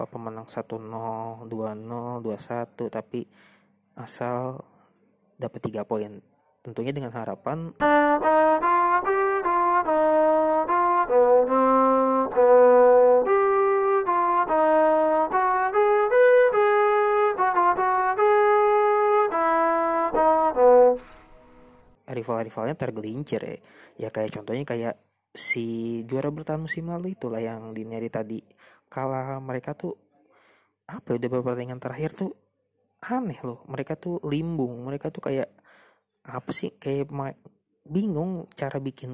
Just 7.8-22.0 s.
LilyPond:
\new Staff \with { instrumentName = "trombone" } { \time 4/4 \tempo 4 = 146 d'4 dis'4 f'4 g'4 | f'4 dis'2 f'4 | b4 c'2 b4~ | b4~ b16 g'2 f'8.~ |
f'16 dis'2 fis'4 gis'8.~ | gis'16 b'4 gis'2 fis'8 f'16~ | f'16 fis'4 gis'2~ gis'8. | e'2 dis'4 b4 | }